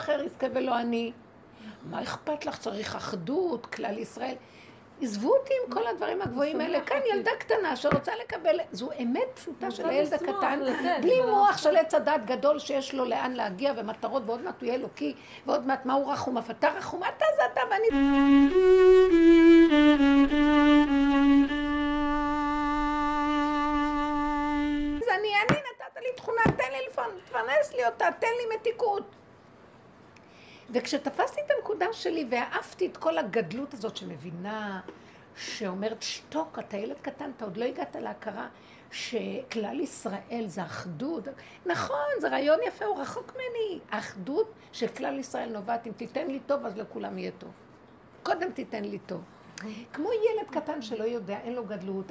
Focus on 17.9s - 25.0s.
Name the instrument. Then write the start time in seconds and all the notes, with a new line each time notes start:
viola
17.90 C#4
18.50 F#4
19.10 E4
19.70 D4
19.96 C#4
20.30 D4
20.87 C#4
21.48 D4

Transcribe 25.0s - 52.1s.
זה אני, אני נתת לי תכונה, תן לי תפרנס לי אותה, תן לי מתיקות. וכשתפסתי את הנקודה שלי והעפתי את כל הגדלות הזאת שמבינה, שאומרת שתוק, אתה ילד קטן, אתה עוד לא הגעת להכרה שכלל ישראל זה אחדות. נכון, זה רעיון יפה, הוא רחוק ממני. האחדות של כלל ישראל נובעת, אם תיתן לי טוב, אז לכולם יהיה טוב. קודם תיתן לי טוב. כמו ילד קטן שלא יודע, אין לו גדלות,